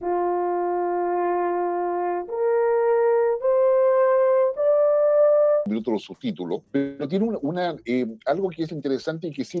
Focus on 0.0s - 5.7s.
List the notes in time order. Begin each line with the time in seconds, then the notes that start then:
0.01 F4
2.28 A#4
3.41 C5
4.56 D5